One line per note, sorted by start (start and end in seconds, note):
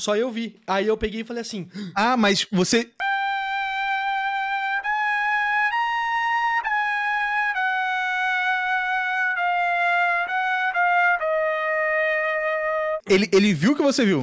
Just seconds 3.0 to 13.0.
3.00 4.82 G5
4.83 5.71 G#5
5.71 6.62 A#5
6.63 7.54 G#5
7.54 9.36 F#5
9.36 10.27 F5
10.27 10.72 F#5
10.73 11.19 F5
11.19 13.00 D#5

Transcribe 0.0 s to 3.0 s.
Só eu vi. Aí eu peguei e falei assim, ah, mas você.